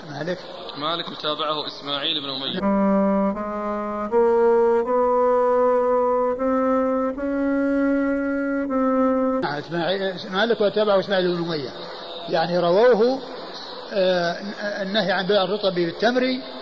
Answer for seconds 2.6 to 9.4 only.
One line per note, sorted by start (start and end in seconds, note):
2.60 3.34 G3
3.34 4.09 G#3
4.10 4.84 A#3
4.84 6.36 B3
6.37 7.13 C4
7.16 8.68 C#4
8.68 9.43 C4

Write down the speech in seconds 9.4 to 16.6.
نعم إسماعيل مالك وتابعه إسماعيل بن أمية. يعني رووه آه، النهي عن بيع الرطب بالتمر